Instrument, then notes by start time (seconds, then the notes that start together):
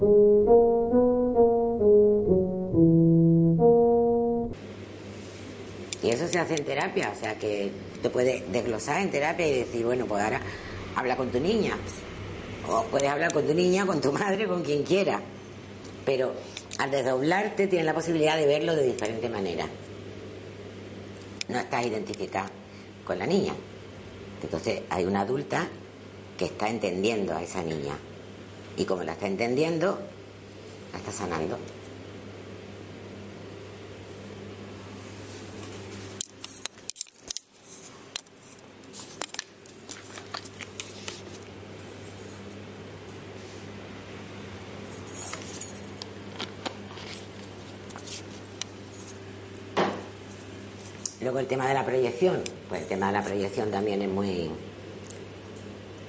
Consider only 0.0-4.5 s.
tuba
0.00 G#3
0.46 A#3
0.90 B3
1.34 A#3
1.79 G#3
2.27 F#3
2.73 E3
3.58 A#3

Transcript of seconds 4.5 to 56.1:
Y eso se hace en terapia, o sea que te puedes desglosar en terapia y decir, bueno, pues ahora habla con tu niña. O puedes hablar con tu niña, con tu madre, con quien quiera. Pero al desdoblarte tienes la posibilidad de verlo de diferente manera. No estás identificada con la niña. Entonces hay una adulta que está entendiendo a esa niña. Y como la está entendiendo, la está sanando. Luego el tema de la proyección, pues el tema de la proyección también es muy